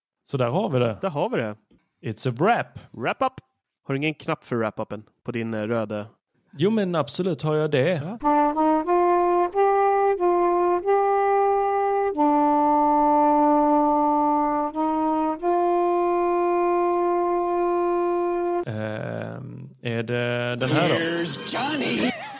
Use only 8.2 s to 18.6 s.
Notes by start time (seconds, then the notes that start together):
8.22 D4
8.53 D#4
8.83 F4
9.53 G4
10.15 F4
10.81 G4
12.11 D4
14.71 D#4
15.37 F4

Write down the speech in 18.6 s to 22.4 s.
Ja. Uh, är det den här då? Here's Johnny!